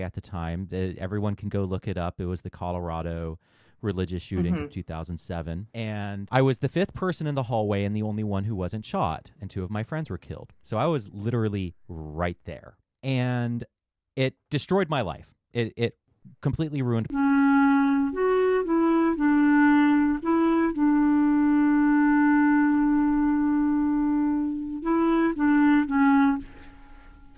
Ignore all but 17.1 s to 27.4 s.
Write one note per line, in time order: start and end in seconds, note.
17.10 18.13 C#4
18.13 18.64 F#4
18.64 19.15 E4
19.16 20.18 D4
20.22 20.73 E4
20.73 24.82 D4
24.82 25.33 E4
25.35 25.86 D4
25.86 26.37 C#4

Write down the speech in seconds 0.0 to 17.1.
at the time. That everyone can go look it up. It was the Colorado religious shootings mm-hmm. of 2007. And I was the fifth person in the hallway and the only one who wasn't shot. And two of my friends were killed. So I was literally right there. And it destroyed my life. It, it completely ruined